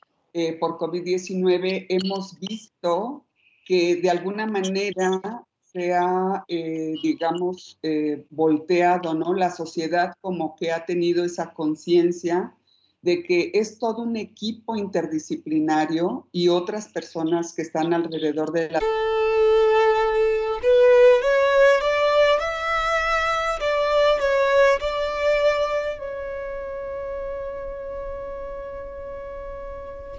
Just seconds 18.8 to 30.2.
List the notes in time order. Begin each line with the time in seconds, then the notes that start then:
18.80 A4
20.63 B4
21.22 C#5
21.80 D5
22.39 E5
23.60 D5
24.19 C#5
24.80 D5
25.98 C#5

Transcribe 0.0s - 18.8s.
eh, por COVID-19 hemos visto que de alguna manera se ha, eh, digamos, eh, volteado, ¿no? La sociedad como que ha tenido esa conciencia de que es todo un equipo interdisciplinario y otras personas que están alrededor de la